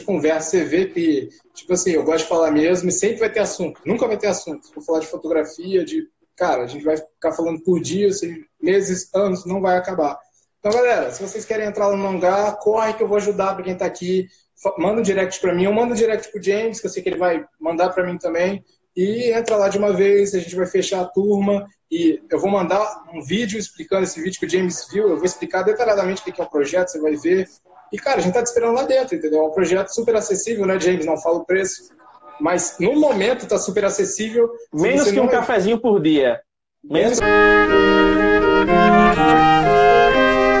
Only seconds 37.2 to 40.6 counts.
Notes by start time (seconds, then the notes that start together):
37.20 G#3 D#4 G#4 D#5
37.68 G3 A#4
38.16 G#3 G#4
38.40 G3 A#4
38.66 F3 G#3 C5 F5
38.92 D5
39.13 D#3 A#3 D#5 G5
39.39 A#4
39.61 G#3 G#4 C5 F5
39.88 A#3
40.12 C4 G4 D#5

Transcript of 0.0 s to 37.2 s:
conversa. Você vê que, tipo assim, eu gosto de falar mesmo e sempre vai ter assunto. Nunca vai ter assunto. Vou falar de fotografia, de. Cara, a gente vai ficar falando por dias, meses, anos, não vai acabar. Então, galera, se vocês querem entrar no mangá, corre que eu vou ajudar para quem está aqui. Manda um direct para mim, ou manda um direct para o James, que eu sei que ele vai mandar para mim também. E entra lá de uma vez, a gente vai fechar a turma e eu vou mandar um vídeo explicando esse vídeo que o James viu. Eu vou explicar detalhadamente o que é o projeto, você vai ver. E, cara, a gente tá te esperando lá dentro, entendeu? É um projeto super acessível, né, James? Não falo o preço. Mas no momento tá super acessível. Menos que um cafezinho por dia. Menos